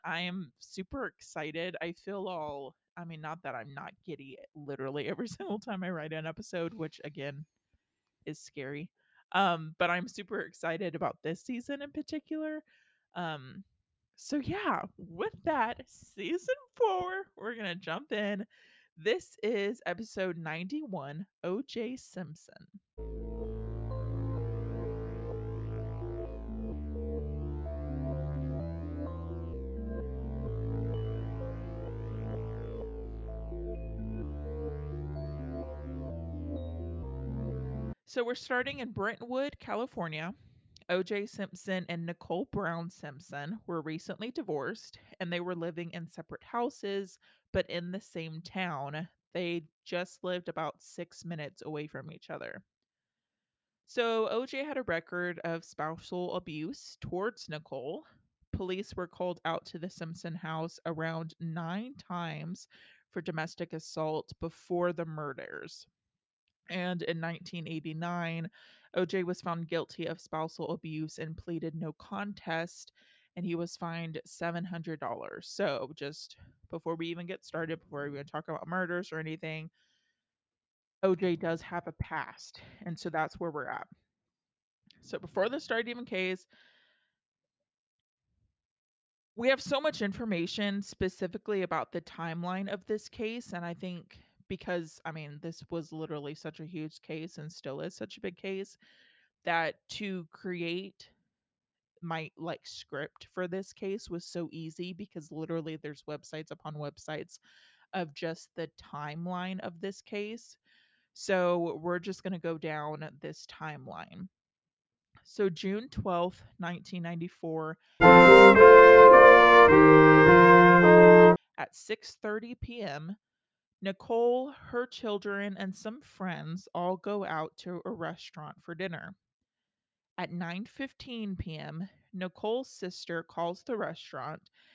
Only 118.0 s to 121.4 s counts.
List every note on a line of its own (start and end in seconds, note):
118.00 118.26 F3
118.00 118.58 C4
118.00 118.27 A4
118.00 118.54 F5
118.26 118.54 G3
118.26 118.55 A#4
118.54 119.10 A3
118.54 119.70 F4
118.54 119.11 C5
118.54 119.38 C5
119.12 119.68 A#3
119.12 119.68 D5
119.38 120.78 A#4
119.68 120.24 D#3
119.68 120.26 G4
119.68 121.36 C5
120.25 121.36 F3
120.25 120.82 F4
120.79 121.36 D#4
120.79 121.35 A4